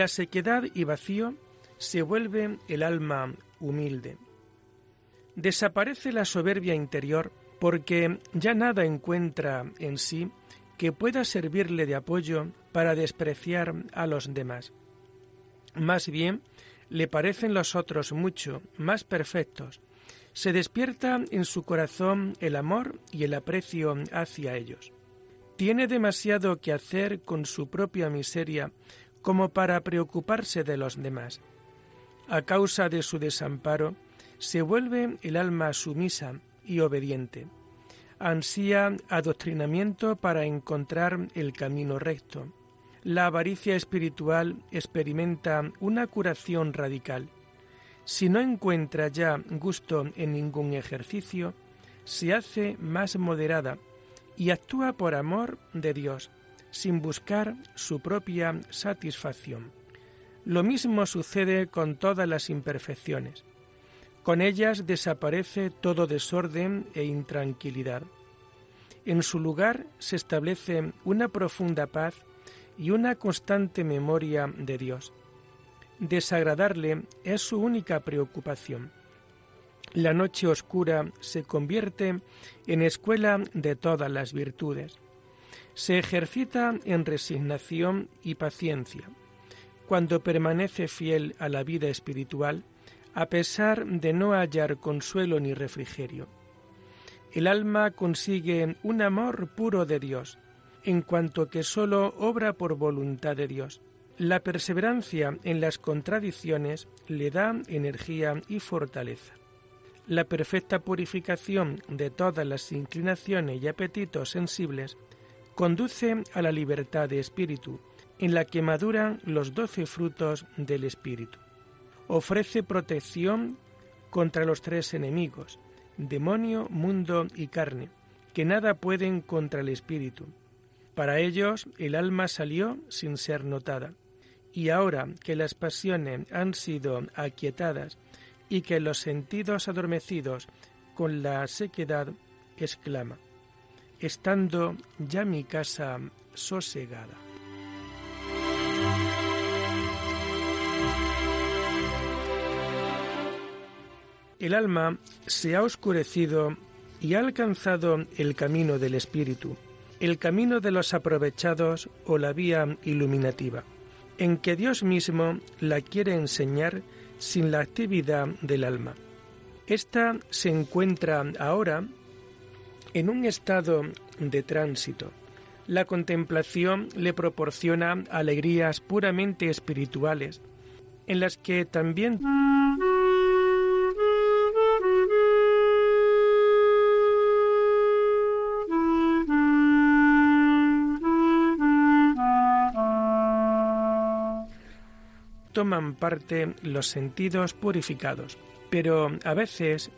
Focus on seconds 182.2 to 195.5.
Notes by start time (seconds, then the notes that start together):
182.20 C#4
182.77 F#4
183.94 G#4
184.52 A4
184.80 F#4
185.06 G#4
188.67 E4
189.25 D4
191.00 E4
191.56 D4
192.14 B3
192.72 A3